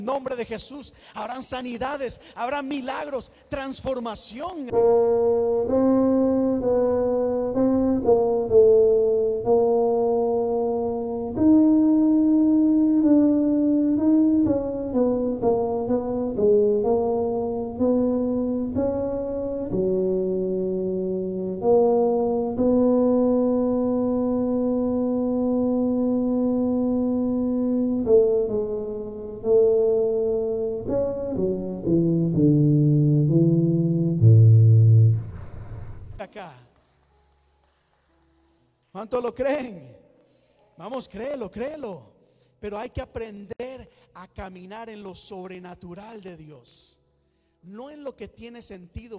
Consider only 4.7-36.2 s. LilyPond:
\new Staff \with { instrumentName = "tuba" } { \time 4/4 \tempo 4 = 63 ais4 c'4 b4 c'8 ais8 | a4 ais2 dis'4~ | dis'8. d'4 dis'8 cis'8 b8 ais8 b16~ | b16 gis8 ais4 b4 cis'4 fis16~ |
fis4.~ fis16 ais4 b4~ b16~ | b1~ | b8 a8 gis4 a4. cis'8 | fis8 e8 d4 e4 a,4 | }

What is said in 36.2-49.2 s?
acá. ¿Cuánto lo creen? Vamos, créelo, créelo. Pero hay que aprender a caminar en lo sobrenatural de Dios, no en lo que tiene sentido